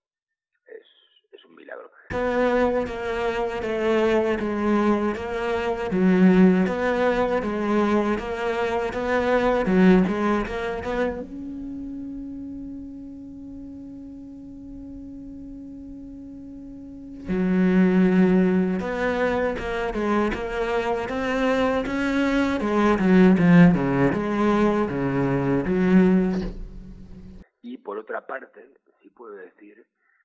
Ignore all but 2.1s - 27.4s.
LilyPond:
\new Staff \with { instrumentName = "cello" } { \time 4/4 \tempo 4 = 79 b4 ais4 a4 gis4 | ais4 fis4 b4 gis4 | ais4 b4 fis8 gis8 ais8 b8 | cis'1~ |
cis'1 | fis2 b4 ais8 gis8 | ais4 c'4 cis'4 gis8 fis8 | f8 cis8 gis4 cis4 fis4 | }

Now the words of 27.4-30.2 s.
Y por otra parte, sí puedo decir